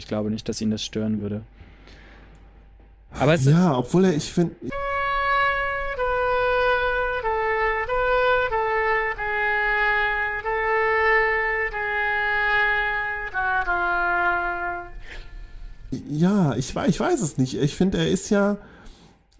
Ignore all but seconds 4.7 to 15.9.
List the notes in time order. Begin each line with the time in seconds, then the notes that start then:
4.70 C#5
5.97 B4
7.23 A4
7.87 B4
8.50 A4
9.17 G#4
10.43 A4
11.72 G#4
13.33 F#4
13.65 F4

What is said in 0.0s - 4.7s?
Ich glaube nicht, dass ihn das stören würde. Aber Ja, obwohl er, ich finde,